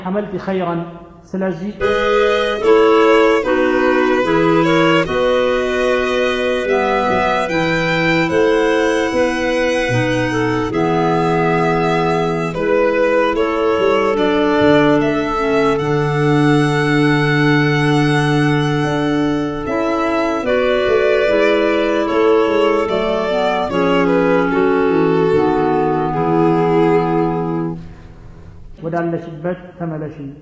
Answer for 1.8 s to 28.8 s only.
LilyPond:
<<
  \new Staff \with { instrumentName = "violin" } { \time 4/4 \tempo 4 = 74 dis''4 cis''4 b'4. cis''8 | dis''2 e''4 g''4 | fis''2. e''4~ | e''4~ e''16 b'4 cis''4 d''8.~ |
d''16 e''4 fis''2~ fis''8.~ | fis''2 e''4 d''4~ | d''4 cis''4 d''4 cis''8 b'8 | a'2 gis'2 | }
  \new Staff \with { instrumentName = "clarinet" } { \time 4/4 b'4 a'4 fis'4 gis'8 ais'8 | b'1 | c''4 b'4. a'8 gis'4~ | gis'4~ gis'16 b'4 a'4.~ a'16~ |
a'1~ | a'2. b'4~ | b'4 a'2 gis'4 | fis'2 e'2 | }
  \new Staff \with { instrumentName = "clarinet" } { \time 4/4 gis'4 e'4 dis'4 e'4 | fis'2 b4 e'4~ | e'2 dis'4 b4~ | b4~ b16 e'2 d'8.~ |
d'8. cis'8 d'2~ d'8.~ | d'2 e'4 fis'4 | e'2 a8 b8 cis'4~ | cis'4 b2. | }
  \new Staff \with { instrumentName = "tuba" } { \time 4/4 gis4 a4 b4 e4 | b2 g8 fis8 e4 | a4 b4 b,4 e4~ | e4~ e16 gis4 a8 g8 fis8 d16~ |
d16 a4 d2~ d8.~ | d4 d'4 cis'4 b8 a8 | gis4 a8 gis8 fis4 f4 | fis8 e8 dis4 e2 | }
>>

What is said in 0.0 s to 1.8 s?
حملت خيرا ስለዚህ